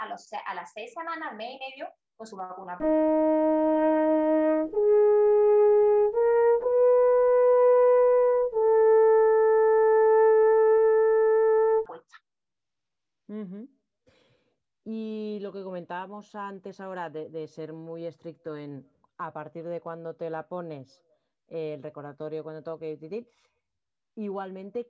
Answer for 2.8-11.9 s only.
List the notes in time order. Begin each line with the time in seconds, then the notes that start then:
2.80 D#4
4.73 G#4
6.13 A#4
6.61 B4
8.52 A4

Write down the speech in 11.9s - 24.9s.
puesta. Y lo que comentábamos antes ahora de, de, ser muy estricto en a partir de cuando te la pones el recordatorio cuando toque. Igualmente,